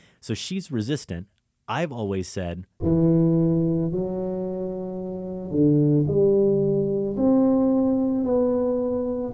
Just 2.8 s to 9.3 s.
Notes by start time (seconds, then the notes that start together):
2.82 E3
3.92 F#3
5.50 D3
6.07 G3
7.16 C4
8.23 B3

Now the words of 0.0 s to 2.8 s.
So she's resistant. I've always said,